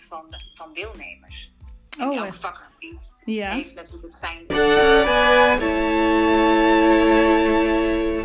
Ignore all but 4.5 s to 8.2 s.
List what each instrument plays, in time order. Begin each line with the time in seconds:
4.50 cello D4, viola A4, violin D5 F#5
4.80 cello C#4
5.03 cello B3, viola B4, violin G#5
5.58 cello A3, viola E4, violin C#5 A5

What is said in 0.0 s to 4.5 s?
van, van deelnemers. Oh, Elk vakgebied ja. heeft natuurlijk zijn,